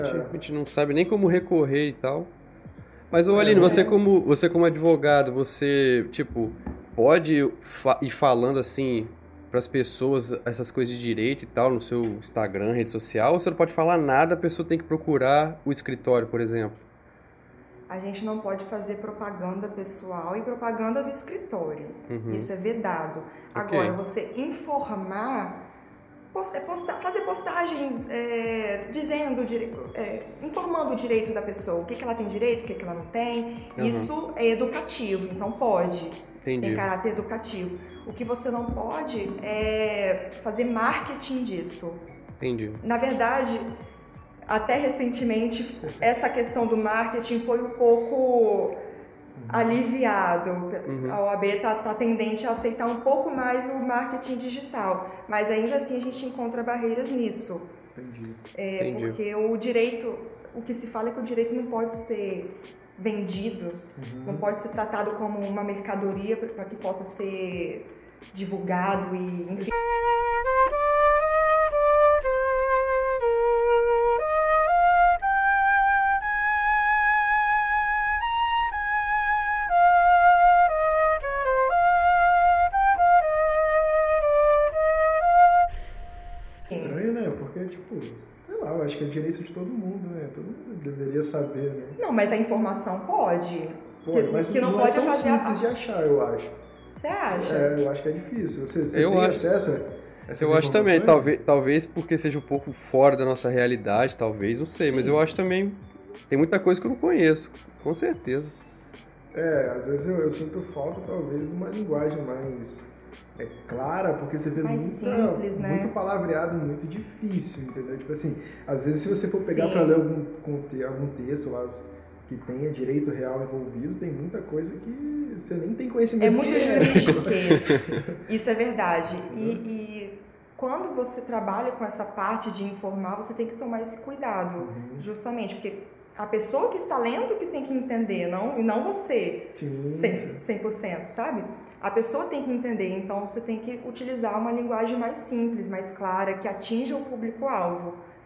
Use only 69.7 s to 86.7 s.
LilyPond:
\new Staff \with { instrumentName = "flute" } { \time 4/4 \tempo 4 = 120 ais'4. c''8 d''4 dis''4 | d''4 c''2 ais'4~ | ais'4 dis''4 f''4 g''4~ | g''4 gis''2.~ |
gis''4 ais''4 gis''2 | f''2 dis''4 cis''8 c''8 | f''2 g''8 f''8 dis''4~ | dis''4 d''4 dis''4 f''4 | }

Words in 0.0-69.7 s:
É. A gente não sabe nem como recorrer e tal. Mas, ô, é, Aline, você, como, você como advogado, você, tipo, pode fa ir falando assim para as pessoas essas coisas de direito e tal no seu Instagram, rede social, ou você não pode falar nada, a pessoa tem que procurar o escritório, por exemplo? A gente não pode fazer propaganda pessoal e propaganda do escritório. Uhum. Isso é vedado. Okay. Agora, você informar, fazer postagens é, dizendo, é, informando o direito da pessoa, o que, que ela tem direito, o que, que ela não tem. Uhum. Isso é educativo, então pode. Entendi. Tem caráter educativo. O que você não pode é fazer marketing disso. Entendi. Na verdade, até recentemente essa questão do marketing foi um pouco aliviado. Uhum. A OAB está tá tendente a aceitar um pouco mais o marketing digital, mas ainda assim a gente encontra barreiras nisso. Entendi. É, Entendi. Porque o direito, o que se fala é que o direito não pode ser vendido, uhum. não pode ser tratado como uma mercadoria para que possa ser divulgado e, enfim.